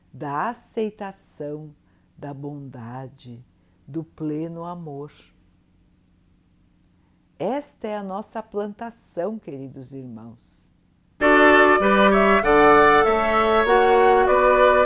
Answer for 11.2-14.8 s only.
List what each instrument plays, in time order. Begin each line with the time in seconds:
11.20 bassoon D4, clarinet F#4, oboe A4, flute D5
11.79 bassoon G3, clarinet G4, oboe B4
12.10 oboe C#5, flute E5
12.42 bassoon D3, clarinet A4, oboe D5, flute F#5
13.04 bassoon A3, oboe C#5, flute E5
13.64 bassoon A#3, clarinet F#4, flute F#5
14.27 bassoon B3, oboe B4, flute D5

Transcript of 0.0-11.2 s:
da aceitação, da bondade, do pleno amor. Esta é a nossa plantação, queridos irmãos.